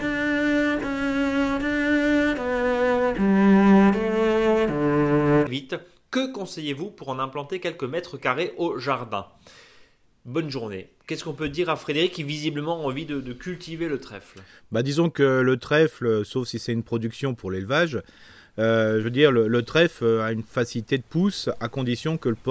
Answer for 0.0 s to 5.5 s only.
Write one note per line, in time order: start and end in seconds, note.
0.00 0.78 D4
0.83 1.60 C#4
1.60 2.37 D4
2.37 3.15 B3
3.17 3.93 G3
3.93 4.68 A3
4.68 5.46 D3